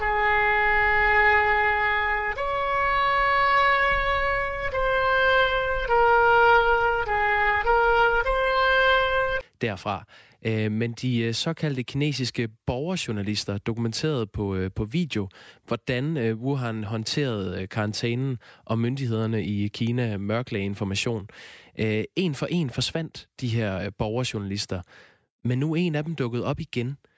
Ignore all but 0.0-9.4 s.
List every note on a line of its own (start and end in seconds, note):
0.00 2.35 G#4
2.36 4.71 C#5
4.72 5.88 C5
5.88 7.06 A#4
7.06 7.65 G#4
7.65 8.24 A#4
8.24 9.41 C5